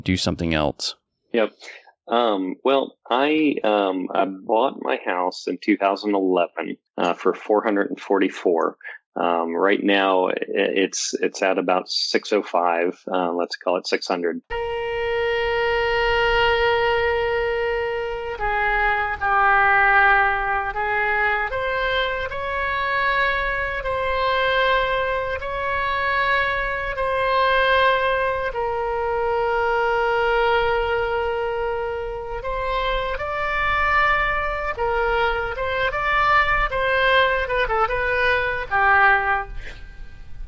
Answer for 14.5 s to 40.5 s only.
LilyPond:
\new Staff \with { instrumentName = "oboe" } { \time 4/4 \tempo 4 = 77 ais'1~ | ais'4 gis'4 g'2 | gis'4 c''4 cis''2 | c''2 cis''2 |
c''2 ais'2~ | ais'2. c''4 | d''2 ais'4 c''8 d''8~ | d''8 c''4 b'16 a'16 b'4 g'4 | }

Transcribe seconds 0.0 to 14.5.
do something else? Yep. Um, well, I um, I bought my house in 2011 uh, for 444. Um, right now, it's it's at about 605. Uh, let's call it 600.